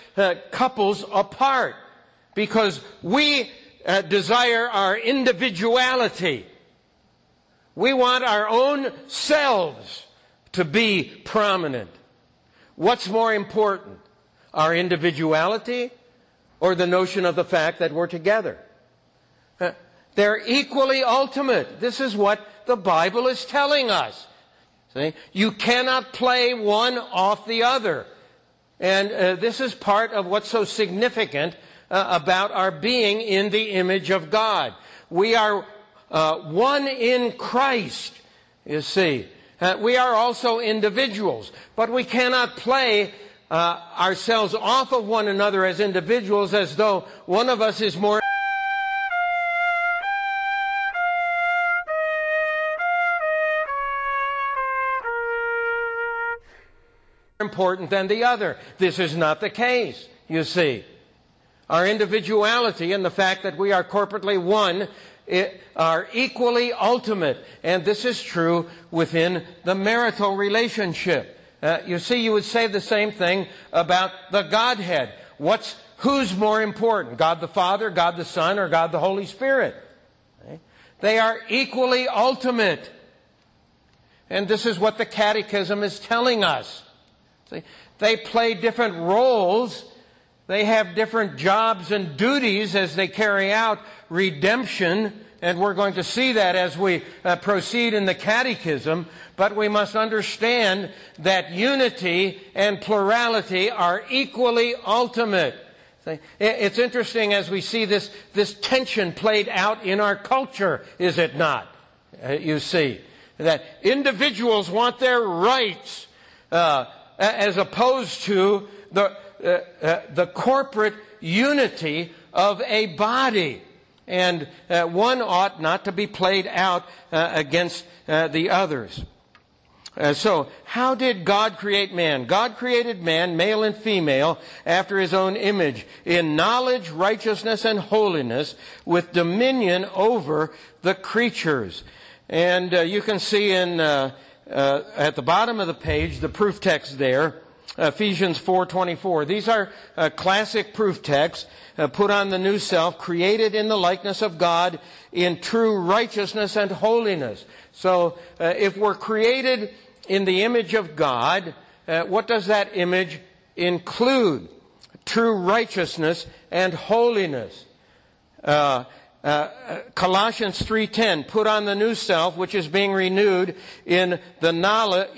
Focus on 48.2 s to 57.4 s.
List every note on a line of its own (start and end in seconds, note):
48.20 49.10 G5
49.10 50.01 F5
50.02 50.93 G5
50.93 51.84 F5
51.87 52.78 D#5
52.78 53.20 F5
53.20 53.65 D#5
53.66 54.55 C#5
54.55 55.01 C5
55.03 56.40 A#4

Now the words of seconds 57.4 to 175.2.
important than the other. This is not the case, you see. Our individuality and the fact that we are corporately one are equally ultimate. And this is true within the marital relationship. Uh, you see, you would say the same thing about the Godhead. What's, who's more important? God the Father, God the Son, or God the Holy Spirit? Okay? They are equally ultimate. And this is what the Catechism is telling us. See, they play different roles. They have different jobs and duties as they carry out redemption. And we're going to see that as we uh, proceed in the Catechism. But we must understand that unity and plurality are equally ultimate. It's interesting as we see this, this tension played out in our culture, is it not? Uh, you see that individuals want their rights uh, as opposed to the, uh, uh, the corporate unity of a body. And uh, one ought not to be played out uh, against uh, the others. so, how did God create man? God created man, male and female, after his own image, in knowledge, righteousness, and holiness, with dominion over the creatures. And uh, you can see in uh, uh, at the bottom of the page the proof text there. Ephesians 4:24. These are uh, classic proof texts uh, put on the new self, created in the likeness of God in true righteousness and holiness. So, uh, if we're created in the image of God, what does that image include? True righteousness and holiness. Uh, uh, Colossians 3:10 put on the new self which is being renewed in the knowledge